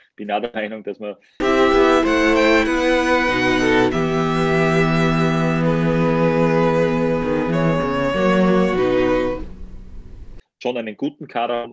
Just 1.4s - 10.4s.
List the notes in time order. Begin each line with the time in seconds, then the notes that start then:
1.40 C4 E4 G4 E5
1.71 B3
2.02 A3 C5 F#5
2.35 G5
2.65 B3 B4 F#5
3.28 B2 D#4
3.60 A4
3.91 E3 B3 G4 E5
5.63 G#4 B4
7.22 D#3
7.48 E3 C#5
7.82 C#3
8.13 F#3 A#3 F#4
8.72 B2 D#4 B4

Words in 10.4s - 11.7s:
schon einen guten Kader haben.